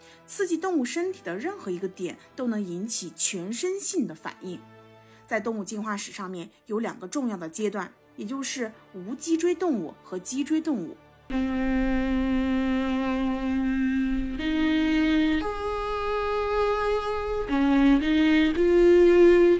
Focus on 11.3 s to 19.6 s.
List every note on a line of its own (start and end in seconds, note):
11.30 14.38 C4
14.38 15.41 D#4
15.41 17.47 G#4
17.49 18.01 C#4
18.01 18.52 D#4
18.56 19.59 F4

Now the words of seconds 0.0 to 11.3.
刺激动物身体的任何一个点都能引起全身性的反应。在动物进化史上面有两个重要的阶段，也就是无脊椎动物和脊椎动物。